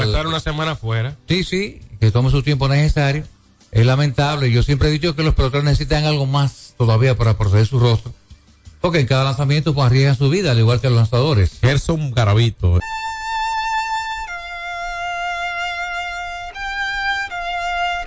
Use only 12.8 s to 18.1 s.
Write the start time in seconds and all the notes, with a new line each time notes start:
12.80 A5
14.27 F5
16.54 G5
17.29 F5